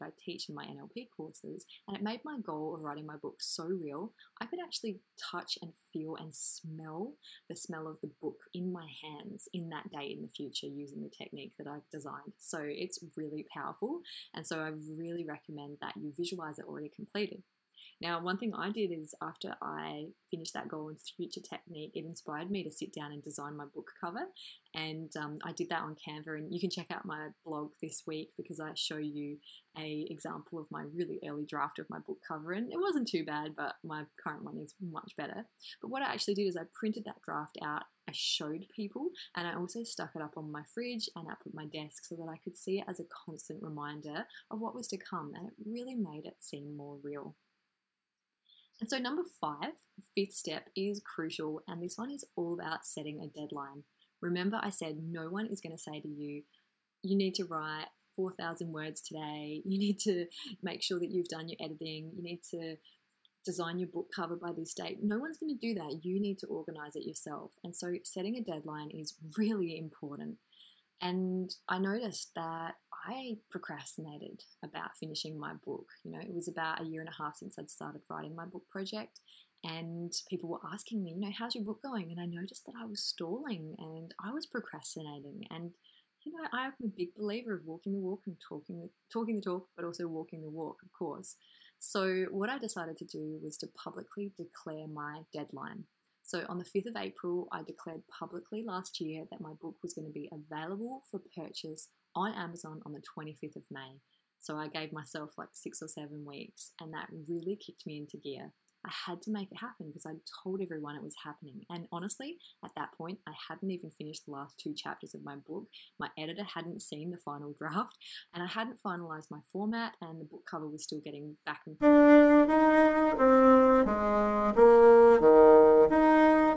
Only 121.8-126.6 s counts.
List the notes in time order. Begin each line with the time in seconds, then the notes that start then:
121.81 D4
122.47 D#4
123.18 C4
123.85 G#3
124.55 A#3
125.20 D#3
125.89 D#4